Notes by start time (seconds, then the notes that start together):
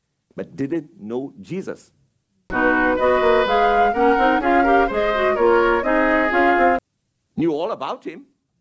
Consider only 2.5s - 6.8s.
2.50 B2 D#4 F#4 B4
2.95 B3 F#4 B4 D#5
3.20 A#3
3.45 G#3 G#4 F5
3.93 A#3 C#4 A#4 F#5
4.17 C4 D#4
4.38 C#4 F4 G#4 F5
4.63 G4 A#4
4.87 G#3 G#4 C5 D#5
5.14 F#4
5.35 A#3 F4 A#4 C#5
5.82 C4 D#4 G#4 D#5
6.29 C#4 F4 F5
6.57 C4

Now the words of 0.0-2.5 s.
but didn't know Jesus.